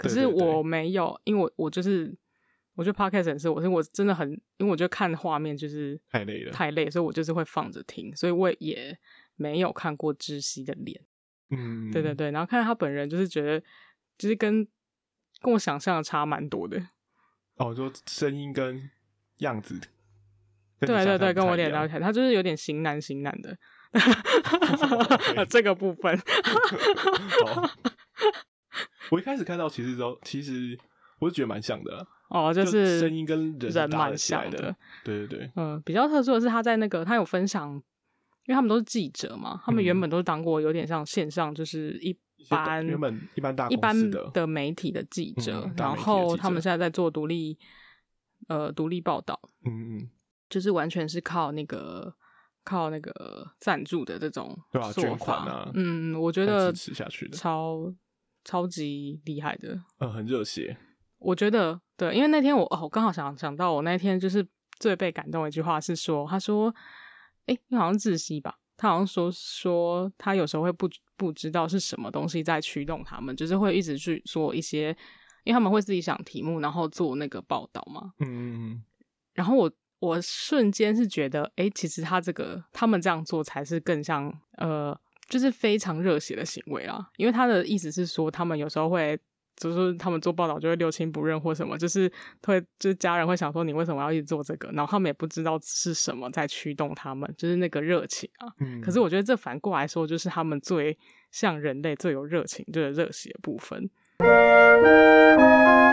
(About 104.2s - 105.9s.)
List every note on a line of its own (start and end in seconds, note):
104.20 104.81 A#3
104.20 105.34 A#4
104.20 104.82 D5
104.20 104.79 F5
104.81 105.36 D#4
104.81 105.92 D#5
104.81 105.37 G5
105.36 105.92 C4
105.36 105.64 D#4
105.36 105.92 G#5
105.64 105.92 F4